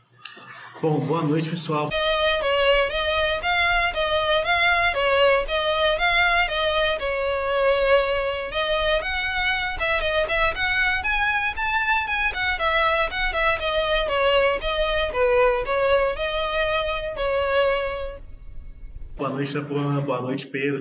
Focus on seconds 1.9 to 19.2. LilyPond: \new Staff \with { instrumentName = "violin" } { \time 4/4 \tempo 4 = 118 dis''4 cis''4 dis''4 f''4 | dis''4 f''4 cis''4 dis''4 | f''4 dis''4 cis''2~ | cis''4 dis''4 fis''4. e''8 |
dis''8 e''8 fis''4 gis''4 a''4 | gis''8 fis''8 e''4 fis''8 e''8 dis''4 | cis''4 dis''4 b'4 cis''4 | dis''2 cis''2 | }